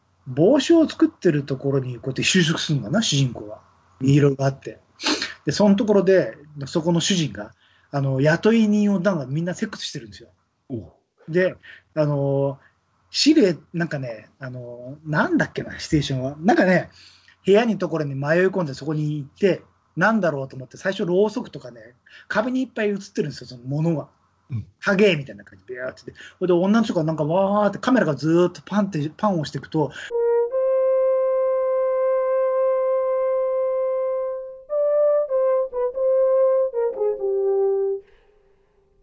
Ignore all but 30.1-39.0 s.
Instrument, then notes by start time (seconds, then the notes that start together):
horn
30.10 A#4
30.50 C5
34.69 D5
35.28 C5
35.72 B4
35.94 C5
36.72 A#4
36.96 G#4
37.19 G4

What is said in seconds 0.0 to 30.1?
帽子を作ってるところにこうやって就職するのかな、主人公は。いろいろあって。で、そのところで、そこの主人が、あの、雇い人をなんかみんなセックスしてるんですよ。おで、あの、シルエなんかね、あの、なんだっけな、ステーションは。なんかね、部屋にところに迷い込んでそこに行って、なんだろうと思って、最初ろうそくとかね、壁にいっぱい映ってるんですよ、そのものがうん。影みたいな感じで、ビャーって。ほいで、女の人がなんかわーってカメラがずーっとパンって、パンを押していくと、